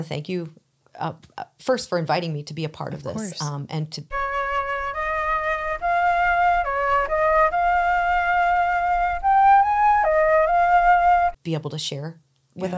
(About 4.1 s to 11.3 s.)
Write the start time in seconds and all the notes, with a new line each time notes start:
4.11 C#5
4.93 D#5
5.80 F5
6.64 C#5
7.07 D#5
7.50 F5
9.21 G5
9.62 G#5
10.04 D#5
10.46 F5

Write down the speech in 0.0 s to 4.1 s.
to thank you uh, uh, first for inviting me to be a part of, this um, and to